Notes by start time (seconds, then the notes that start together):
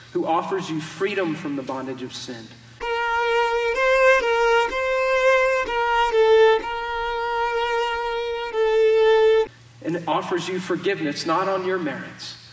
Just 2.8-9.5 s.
2.81 A#4
3.74 C5
4.20 A#4
4.70 C5
5.67 A#4
6.12 A4
6.62 A#4
8.51 A4